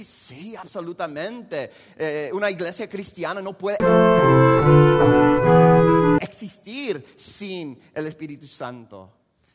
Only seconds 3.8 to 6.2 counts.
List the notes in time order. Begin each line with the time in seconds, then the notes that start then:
3.80 F3 A3 A4 C5
4.18 C3 E4
4.60 D3 F4 B4
4.99 B2 D4
5.41 E3 B3 G#4
5.83 E4
6.02 D4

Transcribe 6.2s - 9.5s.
existir sin el Espíritu Santo.